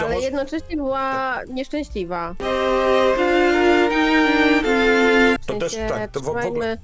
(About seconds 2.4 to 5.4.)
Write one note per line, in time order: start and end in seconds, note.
2.40 3.14 C4
2.40 3.15 G4
2.40 3.52 C5
2.40 3.16 D#5
3.16 3.90 D4
3.16 3.90 F4
3.16 3.90 F5
3.52 4.62 A#4
3.90 4.24 D#4
3.90 4.64 D#4
3.90 4.63 G5
4.24 4.61 D4
4.62 5.36 C4
4.62 5.36 F4
4.62 5.36 A4
4.62 5.36 F5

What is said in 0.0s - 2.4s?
to Ale może, jednocześnie była nieszczęśliwa.